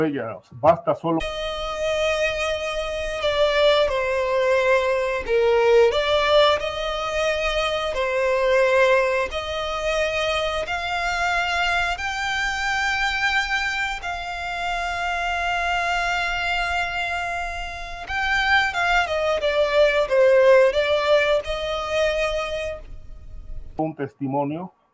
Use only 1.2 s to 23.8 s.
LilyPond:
\new Staff \with { instrumentName = "violin" } { \time 4/4 \tempo 4 = 89 dis''2. d''4 | c''2 ais'4 d''4 | dis''2 c''2 | dis''2 f''2 |
g''2. f''4~ | f''1~ | f''4 g''4 f''8 dis''8 d''4 | c''4 d''4 dis''2 | }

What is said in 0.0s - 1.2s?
ella, basta solo